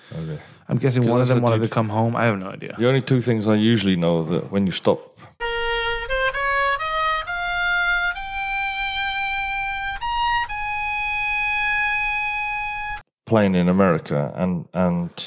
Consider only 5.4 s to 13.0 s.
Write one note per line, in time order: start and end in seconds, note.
5.40 6.08 A#4
6.08 6.31 C5
6.33 6.78 C#5
6.78 7.24 D#5
7.26 8.15 F5
8.15 9.99 G5
10.00 10.46 A#5
10.49 13.01 G#5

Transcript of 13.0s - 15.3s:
playing in America and and